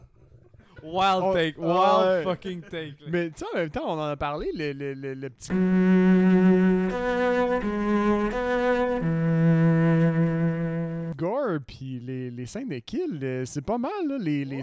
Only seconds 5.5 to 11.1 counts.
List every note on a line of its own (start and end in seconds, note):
5.50 6.90 F#3
6.90 7.61 B3
7.62 8.31 G#3
8.31 9.01 B3
9.01 11.12 E3